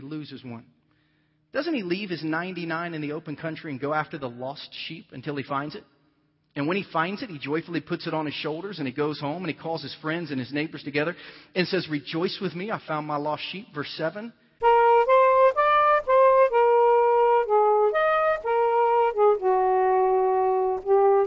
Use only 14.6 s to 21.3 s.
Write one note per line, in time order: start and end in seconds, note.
14.61 15.05 A#4
15.05 15.53 C5
15.54 16.02 D5
16.06 16.50 C5
16.50 17.45 A#4
17.45 17.92 G#4
17.92 18.39 D#5
18.43 19.13 A#4
19.13 19.36 G#4
19.37 20.80 F#4
20.82 21.27 G4